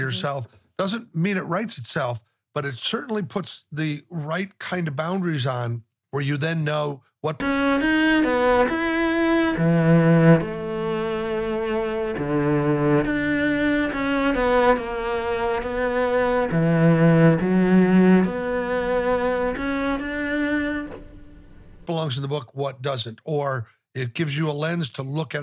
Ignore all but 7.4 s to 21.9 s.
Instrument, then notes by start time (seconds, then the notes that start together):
cello
7.40 C#4
7.80 D#4
8.24 B3
8.68 E4
9.57 E3
10.41 A3
12.17 D3
13.04 D4
13.93 C#4
14.34 B3
14.76 A#3
15.62 B3
16.51 E3
17.41 F#3
18.24 B3
19.57 C#4
19.99 D4